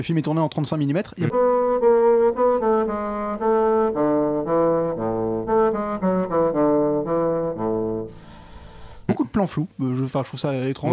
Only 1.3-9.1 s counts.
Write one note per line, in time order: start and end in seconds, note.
1.30 1.80 B3
1.80 2.32 A#3
2.35 2.59 B3
2.59 2.85 A3
2.86 3.38 G#3
3.39 3.91 A3
3.94 4.44 D3
4.44 4.95 E3
4.95 5.46 A2
5.46 5.72 A3
5.72 5.98 G#3
6.01 6.27 F#3
6.29 6.52 E3
6.52 7.04 D3
7.04 7.54 E3
7.54 8.06 A2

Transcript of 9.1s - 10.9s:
beaucoup de plans flous. Euh, je- Enfin, je trouve ça étrange.